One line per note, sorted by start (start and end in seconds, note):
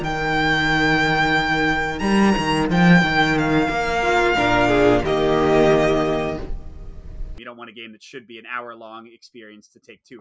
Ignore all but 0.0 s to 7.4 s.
0.00 2.00 D#3
0.00 4.36 D#4
0.00 4.02 A#4
0.00 1.98 G5
1.98 2.33 G3
1.98 2.65 A#5
2.37 2.70 D#3
2.70 3.02 F3
2.70 3.38 G5
3.02 3.68 D#3
3.38 5.05 F5
3.68 4.35 A#3
4.02 4.35 F4
4.36 5.03 A#2
4.36 5.03 D4
4.36 4.68 A#4
4.68 5.01 G#4
5.03 6.37 D#3
5.03 6.37 A#3
5.03 6.37 G4
5.03 6.38 D#5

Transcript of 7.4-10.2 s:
You don't want a game that should be an hour long experience to take two